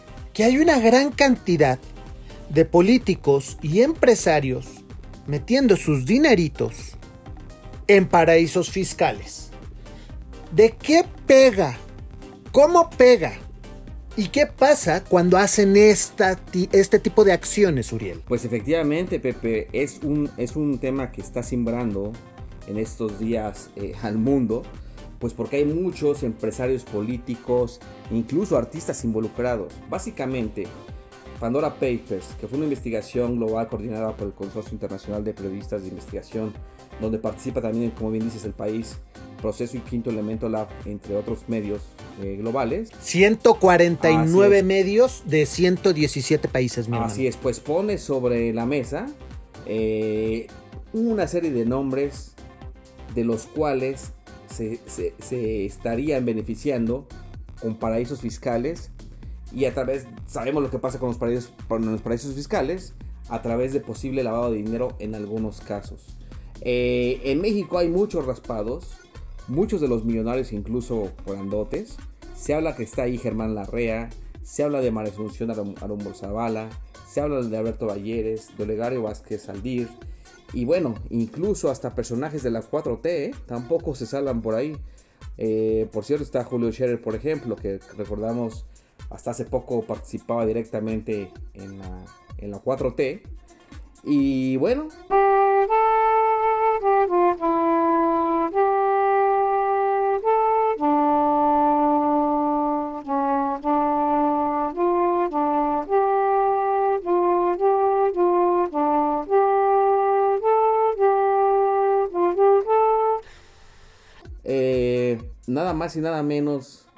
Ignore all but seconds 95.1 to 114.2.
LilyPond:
\new Staff \with { instrumentName = "saxophone" } { \time 4/4 \tempo 4 = 106 g'4 a'2 g'8 f'8 | e'2 g'2~ | g'4 a'4 d'2~ | d'2 cis'4 d'4~ |
d'4 f'4 d'4 g'4~ | g'4 f'4 g'4 f'4 | d'4 g'2 a'4 | g'2 f'8 g'8 a'4 | }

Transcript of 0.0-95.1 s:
que hay una gran cantidad de políticos y empresarios metiendo sus dineritos en paraísos fiscales. ¿De qué pega? ¿Cómo pega? ¿Y qué pasa cuando hacen esta, este tipo de acciones, Uriel? Pues efectivamente, Pepe, es un, es un tema que está simbrando en estos días eh, al mundo, pues porque hay muchos empresarios políticos, incluso artistas involucrados. Básicamente, Pandora Papers, que fue una investigación global coordinada por el Consorcio Internacional de Periodistas de Investigación, donde participa también, como bien dices, el país, Proceso y Quinto Elemento Lab, entre otros medios eh, globales. 149 medios de 117 países. Mi Así es, pues pone sobre la mesa eh, una serie de nombres de los cuales se, se estarían beneficiando con paraísos fiscales y a través, sabemos lo que pasa con los paraísos, con los paraísos fiscales, a través de posible lavado de dinero en algunos casos. Eh, en México hay muchos raspados, muchos de los millonarios incluso grandotes. Se habla que está ahí Germán Larrea, se habla de María Asunción Arumbo Zavala, se habla de Alberto Valleres, de Olegario Vázquez Aldir, y bueno, incluso hasta personajes de la 4T, ¿eh? tampoco se salvan por ahí. Eh, por cierto, está Julio Scherer, por ejemplo, que recordamos hasta hace poco participaba directamente en la, 4T. Y bueno,